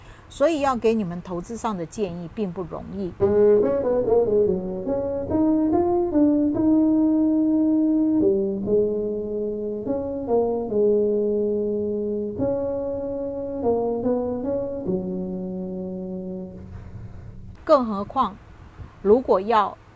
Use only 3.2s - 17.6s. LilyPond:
\new Staff \with { instrumentName = "tuba" } { \time 4/4 \tempo 4 = 144 gis4 cis'8 b8 ais8 gis8 fis4 | cis'4 dis'4 f'4 d'4 | dis'1 | g4 gis2. |
cis'4 ais4 gis2~ | gis2 cis'2~ | cis'4 ais4 b4 cis'4 | fis1 | }